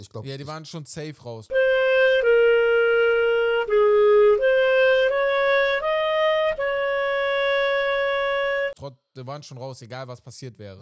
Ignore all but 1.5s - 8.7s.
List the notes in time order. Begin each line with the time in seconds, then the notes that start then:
1.50 C5
2.22 A#4
3.67 G#4
4.38 C5
5.09 C#5
5.81 D#5
6.57 C#5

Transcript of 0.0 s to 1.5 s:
Ich glaube. Ja, die waren schon safe raus.